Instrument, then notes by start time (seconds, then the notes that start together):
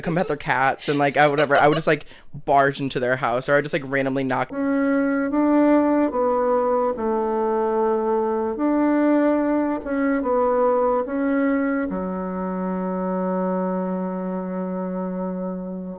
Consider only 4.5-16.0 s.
bassoon
4.50 C#4
5.30 D4
6.11 B3
6.96 A3
8.56 D4
9.84 C#4
10.22 B3
11.05 C#4
11.89 F#3